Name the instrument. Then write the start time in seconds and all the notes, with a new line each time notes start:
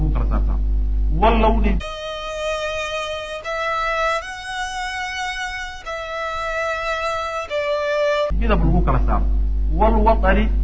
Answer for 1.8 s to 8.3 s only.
violin
1.80 D#5
3.44 E5
4.21 F#5
5.85 E5
7.49 D5